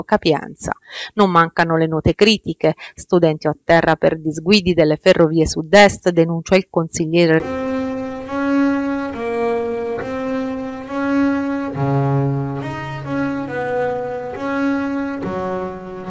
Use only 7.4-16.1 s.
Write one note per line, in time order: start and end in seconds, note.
7.40 8.27 C4
8.27 9.14 C#4
9.14 10.00 A#3
10.00 10.87 C4
10.87 11.74 C#4
11.75 12.61 C#3
12.61 13.04 D#4
13.04 13.48 C#4
13.48 14.34 B3
14.35 15.22 C#4
15.23 16.10 F#3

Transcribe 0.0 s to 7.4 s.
capienza. Non mancano le note critiche. Studenti a terra per disguidi delle ferrovie sud-est denuncia il consigliere